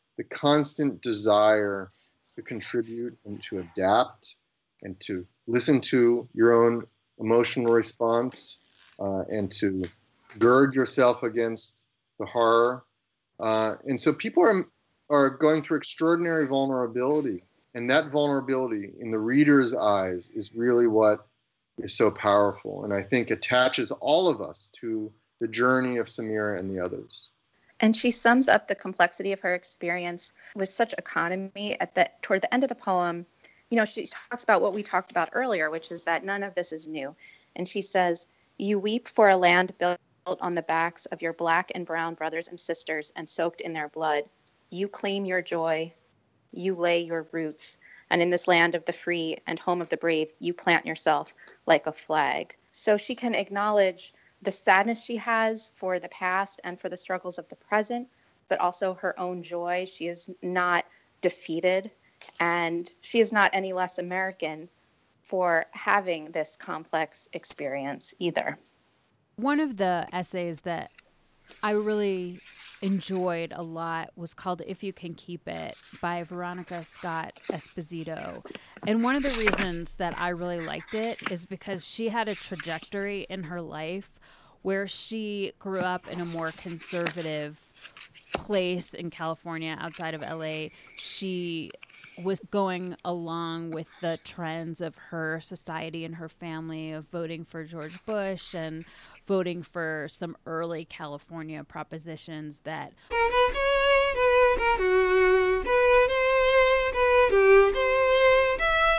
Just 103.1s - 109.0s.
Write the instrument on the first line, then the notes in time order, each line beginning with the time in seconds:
violin
103.11 A#4
103.30 B4
103.54 C#5
104.14 B4
104.58 A#4
104.78 F#4
105.65 B4
106.08 C5
106.93 B4
107.30 G4
107.74 C5
108.58 E5